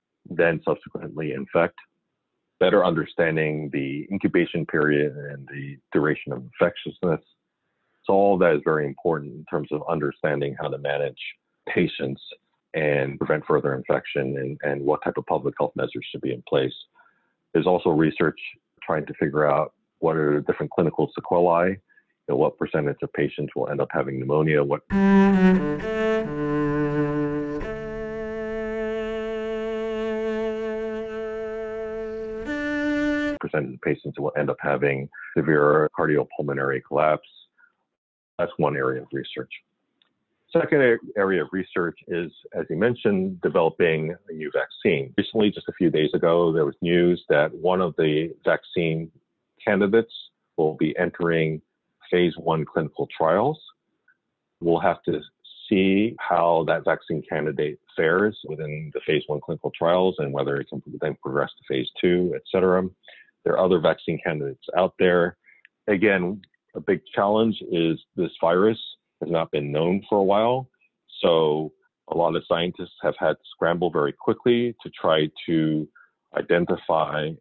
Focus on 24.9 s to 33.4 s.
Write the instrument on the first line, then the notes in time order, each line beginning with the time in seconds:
cello
24.90 G3
25.33 F#3
25.57 D3
25.81 A3
26.25 D3
27.63 A3
32.46 D4